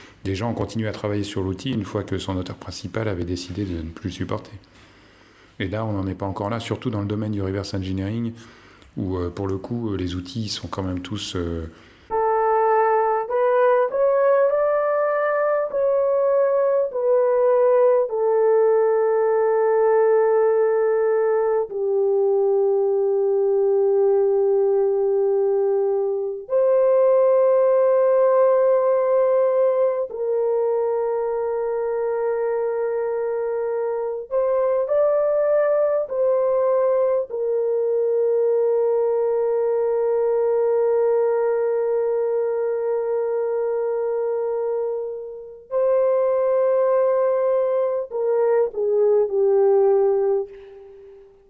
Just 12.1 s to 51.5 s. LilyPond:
\new Staff \with { instrumentName = "horn" } { \time 4/4 \tempo 4 = 50 a'4 b'8 cis''8 d''4 cis''4 | b'4 a'2. | g'1 | c''2. ais'4~ |
ais'2~ ais'8 c''8 d''4 | c''4 ais'2.~ | ais'1 | c''2 ais'8 gis'8 g'4 | }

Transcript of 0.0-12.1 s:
des gens ont continué à travailler sur l'outil une fois que son auteur principal avait décidé de ne plus le supporter. Et là, on n'en est pas encore là, surtout dans le domaine du reverse engineering, où euh, pour le coup, les outils sont quand même tous euh,